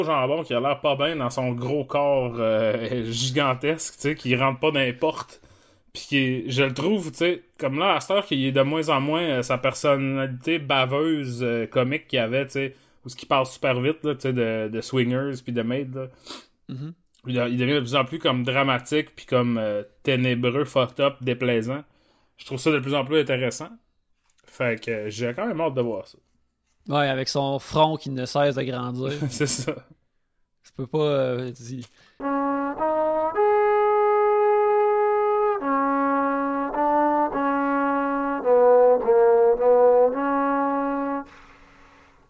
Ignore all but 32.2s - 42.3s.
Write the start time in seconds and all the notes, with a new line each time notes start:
32.20 C#4
32.78 D#4
33.34 G#4
35.60 C#4
36.74 D4
37.33 C#4
38.42 B3
39.03 A#3
39.56 B3
40.12 C#4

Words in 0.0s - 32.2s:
jambon qui a l'air pas bien dans son gros corps euh, gigantesque, tu sais, qui rentre pas dans les portes. Puis qui, je le trouve, tu sais, comme là, à cette heure qu'il est de moins en moins euh, sa personnalité baveuse, euh, comique qu'il avait, tu sais, ou ce qui parle super vite, là, tu sais, de, de swingers puis de maid, là. Mhm. il, il devient de plus en plus comme dramatique puis comme euh, ténébreux, fucked up, déplaisant. Je trouve ça de plus en plus intéressant. Fait que euh, j'ai quand même hâte de voir ça. ouais avec son front qui ne cesse de grandir c'est ça. tu peux pas euh,